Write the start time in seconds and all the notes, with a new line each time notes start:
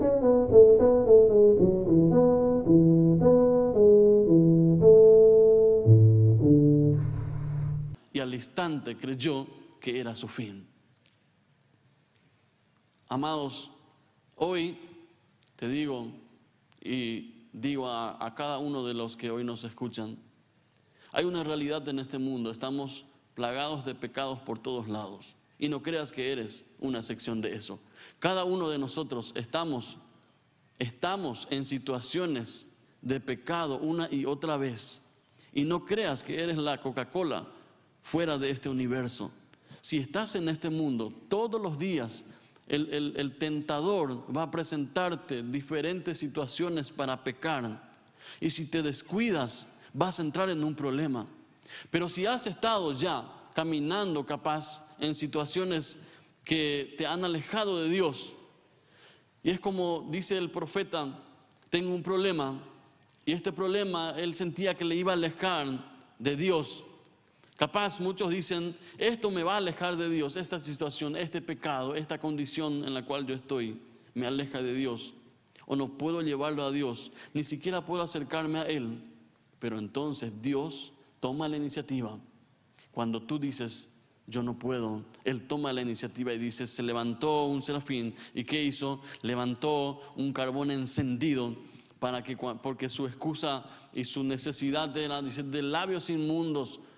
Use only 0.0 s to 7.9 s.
0.00 C#4
0.21 B3
0.51 A3
0.79 B3
1.06 A3
1.29 G#3
1.59 F#3
1.86 E3
2.10 B3
2.65 E3
3.20 B3
3.74 G#3
4.26 E3
4.80 A3
5.85 A2
6.41 D3